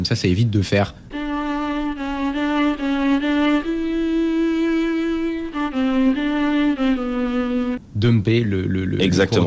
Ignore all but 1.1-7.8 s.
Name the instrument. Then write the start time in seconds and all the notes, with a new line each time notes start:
viola
1.12 D4
1.96 C#4
2.34 D4
2.78 C#4
3.20 D4
3.64 E4
5.53 D4
5.72 C4
6.15 D4
6.76 C4
6.95 B3